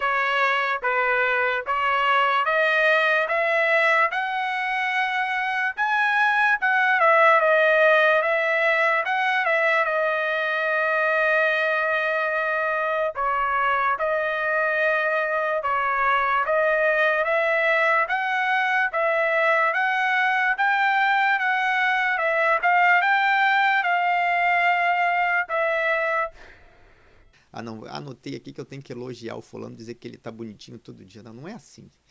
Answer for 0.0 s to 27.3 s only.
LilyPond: \new Staff \with { instrumentName = "trumpet" } { \time 4/4 \tempo 4 = 73 cis''4 b'4 cis''4 dis''4 | e''4 fis''2 gis''4 | fis''8 e''8 dis''4 e''4 fis''8 e''8 | dis''1 |
cis''4 dis''2 cis''4 | dis''4 e''4 fis''4 e''4 | fis''4 g''4 fis''4 e''8 f''8 | g''4 f''2 e''4 | }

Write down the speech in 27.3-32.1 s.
Ah, não, anotei aqui que eu tenho que elogiar o fulano, dizer que ele está bonitinho todo dia. Não, não é assim.